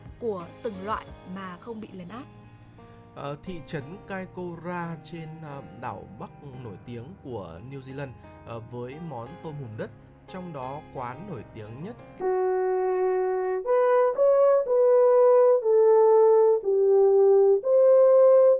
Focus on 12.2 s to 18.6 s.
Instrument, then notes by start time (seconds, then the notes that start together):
horn
12.20 F#4
13.64 B4
14.15 C#5
14.66 B4
15.62 A4
16.63 G4
17.63 C5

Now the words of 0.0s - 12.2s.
của từng loại mà không bị lấn át. Ở thị trấn Kaikoura trên uh, đảo Bắc nổi tiếng của New Zealand uh, với món tôm hùm đất, trong đó quán nổi tiếng nhất